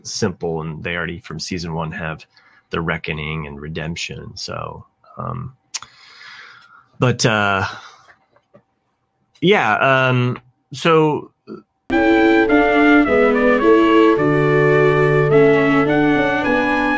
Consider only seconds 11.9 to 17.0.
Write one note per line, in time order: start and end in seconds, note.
11.90 12.47 C#4
11.90 12.47 E4
11.90 13.06 A4
11.90 12.48 G5
12.48 13.05 D4
12.48 13.07 D4
12.48 13.04 F5
13.04 13.62 G#3
13.04 13.61 B3
13.04 13.62 B4
13.04 13.33 E5
13.34 13.58 D5
13.58 14.17 A3
13.58 14.16 E4
13.58 16.41 A4
13.58 14.15 C#5
14.16 15.29 D3
14.16 15.29 F#4
14.16 15.30 D5
15.29 15.85 A3
15.29 15.85 C#4
15.29 15.87 E5
15.85 16.14 D4
15.85 16.97 D4
15.85 16.44 F#5
16.16 16.44 C#4
16.41 16.97 B3
16.41 16.97 B4
16.41 16.97 G#5